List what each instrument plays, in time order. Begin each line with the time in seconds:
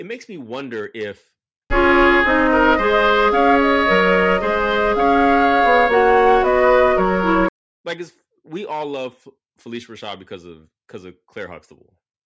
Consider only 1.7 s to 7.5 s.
1.70 bassoon C#4, clarinet F4, oboe G#4, flute C#5
2.24 bassoon C4, clarinet D#4, flute D#5
2.52 oboe A#4
2.77 bassoon G#3, clarinet G#4, oboe C5
3.31 bassoon C#4, oboe C#5, flute F5
3.60 flute D#5
3.87 bassoon F#3, clarinet A#4
4.40 bassoon G#3, clarinet G#4, oboe C5
4.94 bassoon C#4, oboe C#5, flute F5
5.63 bassoon B3
5.88 bassoon A#3, clarinet F#4, flute F#5
6.42 bassoon B3, oboe B4, flute D#5
6.96 bassoon F#3, oboe A#4, flute C#5
7.23 clarinet E4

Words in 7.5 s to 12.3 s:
like, is we all love Phylicia Rashad because of because of Claire Huxtable.